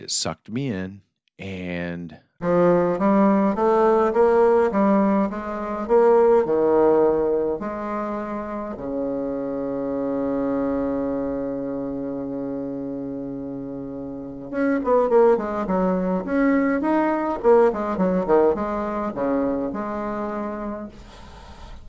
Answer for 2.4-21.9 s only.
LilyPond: \new Staff \with { instrumentName = "bassoon" } { \time 4/4 \tempo 4 = 104 f4 g4 a4 ais4 | g4 gis4 ais4 dis4~ | dis4 gis2 cis4~ | cis1~ |
cis1~ | cis4 cis'8 b8 ais8 gis8 fis4 | cis'4 dis'4 ais8 gis8 fis8 dis8 | gis4 cis4 gis2 | }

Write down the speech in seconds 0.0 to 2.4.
it sucked me in and